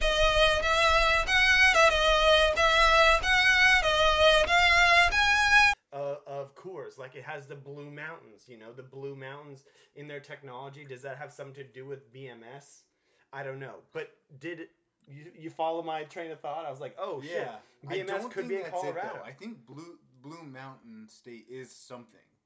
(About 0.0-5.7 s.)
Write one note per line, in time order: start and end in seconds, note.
0.01 0.62 D#5
0.62 1.25 E5
1.27 1.74 F#5
1.74 1.89 E5
1.89 2.53 D#5
2.56 3.20 E5
3.22 3.82 F#5
3.82 4.46 D#5
4.46 5.10 F5
5.11 5.74 G#5